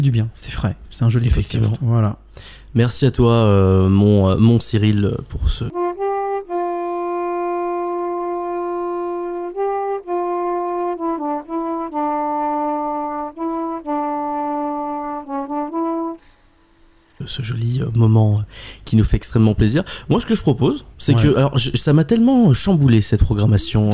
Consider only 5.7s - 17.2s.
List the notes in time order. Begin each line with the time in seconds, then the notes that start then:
5.70 F4
5.94 G4
6.44 F4
9.52 G4
10.02 F4
10.96 E4
11.18 D4
11.44 E4
11.89 D4
13.33 E4
13.81 D4
15.24 C#4
15.46 D4
15.69 E4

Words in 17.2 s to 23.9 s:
ce joli euh, moment euh, qui nous fait extrêmement plaisir. Moi, ce que je propose, c'est Ouais. que. Alors, je- ça m'a tellement chamboulé cette programmation,